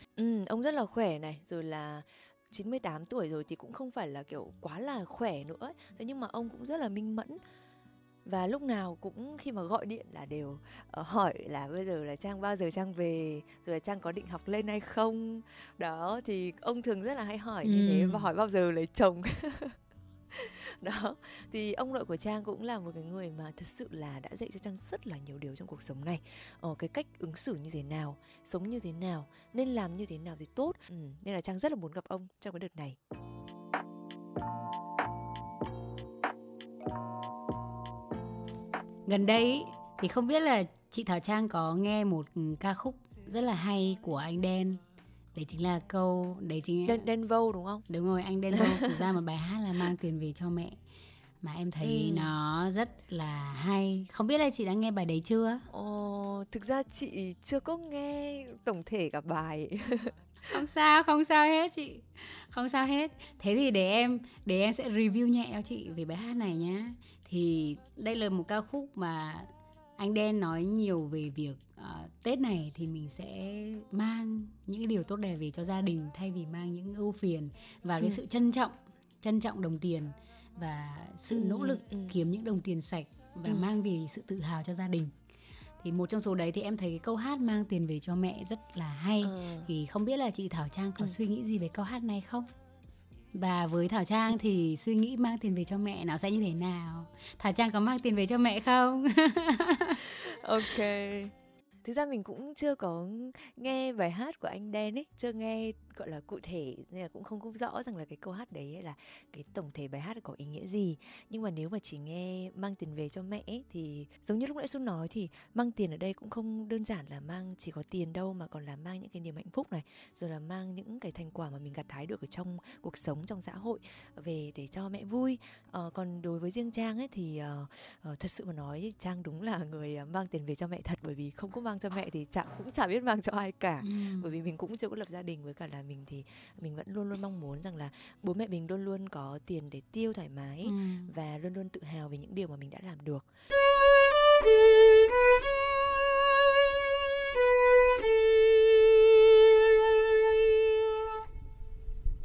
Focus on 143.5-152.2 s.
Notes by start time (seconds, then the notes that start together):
143.50 C#5
144.11 D5
144.44 A4
145.09 B4
145.42 C#5
147.34 B4
148.01 A4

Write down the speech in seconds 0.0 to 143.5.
Ừ, ông rất là khỏe này, rồi là 98 tuổi rồi thì cũng không phải là kiểu quá là khỏe nữa ấy. thế nhưng mà ông cũng rất là minh mẫn và lúc nào cũng khi mà gọi điện là đều uh, hỏi là bây giờ là trang bao giờ trang về? Rồi là trang có định học lên hay không? Đó thì ông thường rất là hay hỏi ừ. như thế và hỏi bao giờ lấy chồng. Đó thì ông nội của trang cũng là một cái người mà thật sự là đã dạy cho trang rất là nhiều điều trong cuộc sống này. Ở ờ, cái cách ứng xử như thế nào sống như thế nào nên làm như thế nào thì tốt. Ừ, nên là trang rất là muốn gặp ông trong cái đợt này gần đây thì không biết là chị Thảo Trang có nghe một ca khúc rất là hay của anh Đen. Đấy chính là câu đấy chính đen đen vô đúng không? Đúng rồi anh đen vô thực ra một bài hát là mang tiền về cho mẹ mà em thấy ừ. nó rất là hay. Không biết là chị đã nghe bài đấy chưa? Ồ thực ra chị chưa có nghe tổng thể cả bài. Không sao không sao hết chị. Không sao hết. Thế thì để em để em sẽ review nhẹ cho chị về bài hát này nhá thì đây là một ca khúc mà anh đen nói nhiều về việc uh, tết này thì mình sẽ mang những cái điều tốt đẹp về cho gia đình thay vì mang những ưu phiền và ừ. cái sự trân trọng trân trọng đồng tiền và sự ừ, nỗ lực ừ. kiếm những đồng tiền sạch và ừ. mang về sự tự hào cho gia đình thì một trong số đấy thì em thấy cái câu hát mang tiền về cho mẹ rất là hay ừ. thì không biết là chị Thảo Trang có ừ. suy nghĩ gì về câu hát này không? Và với Thảo Trang thì suy nghĩ mang tiền về cho mẹ nó sẽ như thế nào? Thảo Trang có mang tiền về cho mẹ không? ok thực ra mình cũng chưa có nghe bài hát của anh đen ấy, chưa nghe gọi là cụ thể nên là cũng không có rõ rằng là cái câu hát đấy là cái tổng thể bài hát có ý nghĩa gì. Nhưng mà nếu mà chỉ nghe mang tiền về cho mẹ ấy, thì giống như lúc nãy xuân nói thì mang tiền ở đây cũng không đơn giản là mang chỉ có tiền đâu mà còn là mang những cái niềm hạnh phúc này rồi là mang những cái thành quả mà mình gặt hái được ở trong cuộc sống trong xã hội về để cho mẹ vui. Ờ, còn đối với riêng trang ấy thì uh, thật sự mà nói trang đúng là người mang tiền về cho mẹ thật bởi vì không có mang cho mẹ thì chẳng cũng chả biết mang cho ai cả. Ừ. bởi vì mình cũng chưa có lập gia đình với cả là mình thì mình vẫn luôn luôn mong muốn rằng là bố mẹ mình luôn luôn có tiền để tiêu thoải mái ừ. và luôn luôn tự hào về những điều mà mình đã làm được